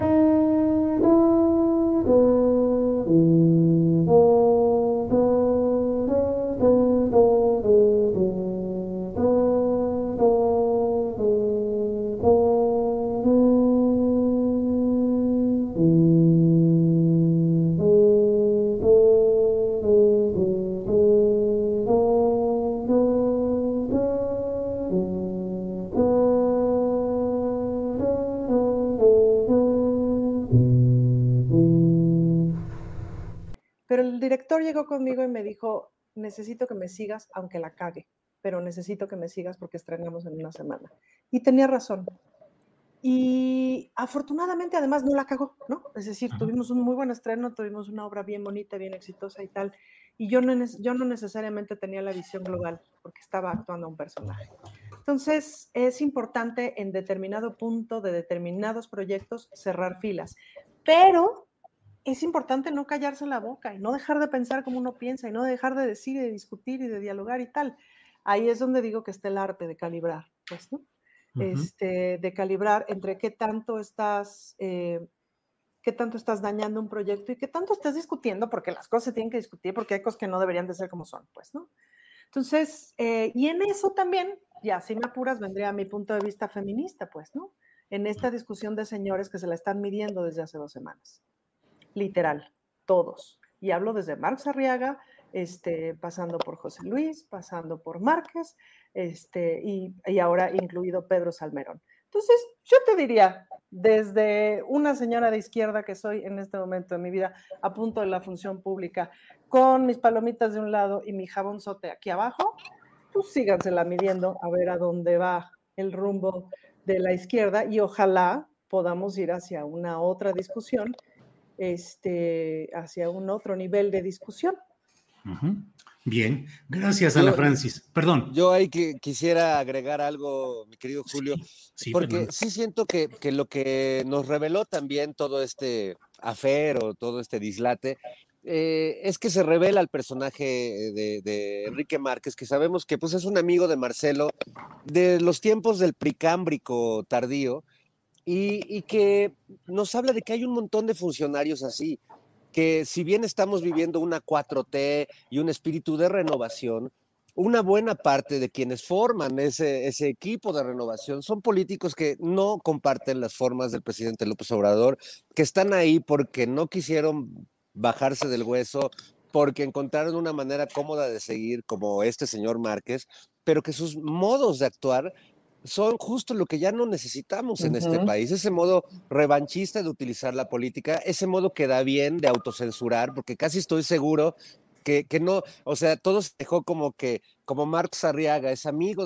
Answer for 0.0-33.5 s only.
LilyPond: \new Staff \with { instrumentName = "tuba" } { \time 4/4 \tempo 4 = 59 dis'4 e'4 b4 e4 | ais4 b4 cis'8 b8 ais8 gis8 | fis4 b4 ais4 gis4 | ais4 b2~ b8 e8~ |
e4. gis4 a4 gis8 | fis8 gis4 ais4 b4 cis'8~ | cis'8 fis4 b2 cis'8 | b8 a8 b4 b,4 e4 | }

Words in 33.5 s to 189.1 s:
Pero el director llegó conmigo y me dijo, necesito que me sigas aunque la cague, pero necesito que me sigas porque estrenamos en una semana. Y tenía razón. Y afortunadamente además no la cagó, ¿no? Es decir, tuvimos un muy buen estreno, tuvimos una obra bien bonita, bien exitosa y tal. Y yo no, yo no necesariamente tenía la visión global porque estaba actuando a un personaje. Entonces, es importante en determinado punto de determinados proyectos cerrar filas, pero es importante no callarse la boca y no dejar de pensar como uno piensa y no dejar de decir y de discutir y de dialogar y tal. Ahí es donde digo que está el arte de calibrar, pues, ¿no? este, de calibrar entre qué tanto estás, eh, qué tanto estás dañando un proyecto y qué tanto estás discutiendo, porque las cosas se tienen que discutir, porque hay cosas que no deberían de ser como son, pues, ¿no? Entonces, eh, y en eso también, ya si me apuras, vendría mi punto de vista feminista, pues, ¿no? En esta discusión de señores que se la están midiendo desde hace dos semanas. Literal, todos. Y hablo desde Marx Arriaga, este, pasando por José Luis, pasando por Márquez, este, y, y ahora incluido Pedro Salmerón. Entonces, yo te diría, desde una señora de izquierda que soy en este momento de mi vida, a punto de la función pública, con mis palomitas de un lado y mi jabonzote aquí abajo, pues sígansela midiendo a ver a dónde va el rumbo de la izquierda y ojalá podamos ir hacia una otra discusión, este, hacia un otro nivel de discusión. Bien, gracias Ana Francis. Perdón. Yo ahí que quisiera agregar algo, mi querido Julio, porque sí siento que, lo que nos reveló también todo este afero, todo este dislate, eh, es que se revela el personaje de, Enrique Márquez, que sabemos que pues, es un amigo de Marcelo de los tiempos del pricámbrico tardío, y, y que nos habla de que hay un montón de funcionarios así que si bien estamos viviendo una 4T y un espíritu de renovación, una buena parte de quienes forman ese, ese, equipo de renovación son políticos que no comparten las formas del presidente López Obrador, que están ahí porque no quisieron bajarse del hueso, porque encontraron una manera cómoda de seguir, como este señor Márquez, pero que sus modos de actuar son justo lo que ya no necesitamos en este país, ese modo revanchista de utilizar la política, ese modo que da bien de autocensurar, porque casi estoy seguro que, que no, o sea, todo se dejó como que, como Marx Arriaga es amigo